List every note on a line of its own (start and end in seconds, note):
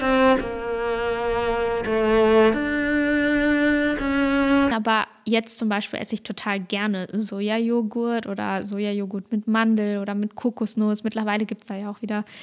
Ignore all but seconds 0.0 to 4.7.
0.00 0.36 C4
0.39 1.84 A#3
1.85 2.53 A3
2.53 3.97 D4
3.99 4.71 C#4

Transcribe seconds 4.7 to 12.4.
Aber jetzt zum Beispiel esse ich total gerne Sojajoghurt oder Sojajoghurt mit Mandel oder mit Kokosnuss. Mittlerweile gibt es da ja auch wieder